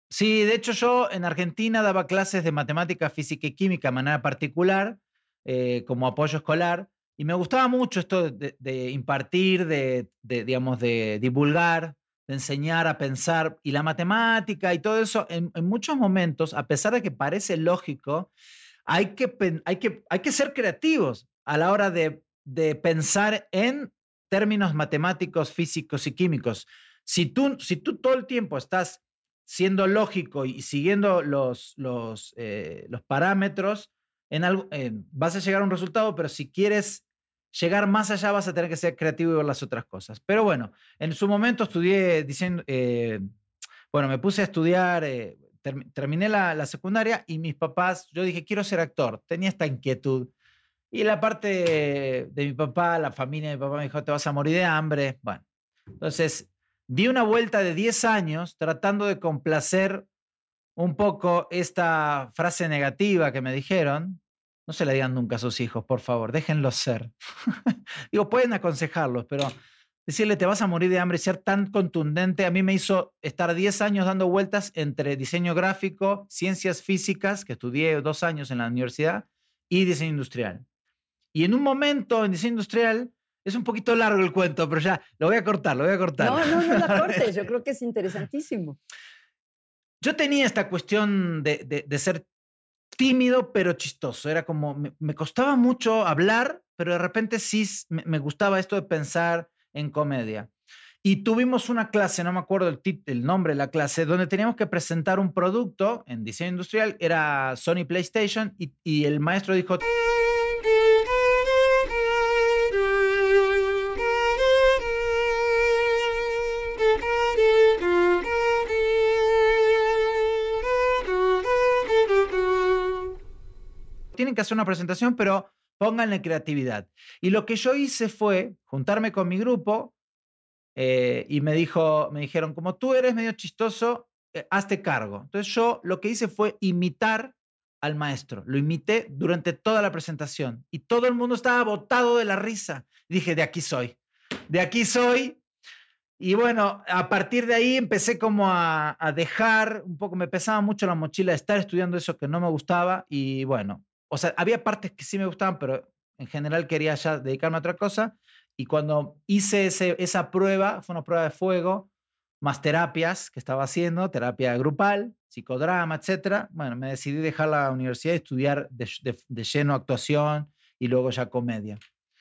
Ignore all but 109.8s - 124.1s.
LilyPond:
\new Staff \with { instrumentName = "violin" } { \time 4/4 \tempo 4 = 144 ais'2 a'4 b'4 | c''4 ais'2 g'4~ | g'2 ais'4 c''4 | ais'1~ |
ais'8. a'8 ais'4 a'4 f'8.~ | f'16 ais'4 a'2~ a'8.~ | a'2 b'4 fis'4 | b'4 a'8 g'8 fis'2 | }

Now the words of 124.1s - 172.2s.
tienen que hacer una presentación, pero pónganle creatividad. Y lo que yo hice fue juntarme con mi grupo eh, y me, dijo, me dijeron, como tú eres medio chistoso, eh, hazte cargo. Entonces yo lo que hice fue imitar al maestro. Lo imité durante toda la presentación y todo el mundo estaba botado de la risa. Dije, de aquí soy, de aquí soy. Y bueno, a partir de ahí empecé como a, dejar un poco, me pesaba mucho la mochila de estar estudiando eso que no me gustaba y bueno, o sea, había partes que sí me gustaban, pero en general quería ya dedicarme a otra cosa. Y cuando hice esa prueba, fue una prueba de fuego, más terapias que estaba haciendo, terapia grupal, psicodrama, etcétera. Bueno, me decidí dejar la universidad y estudiar de, lleno actuación y luego ya comedia.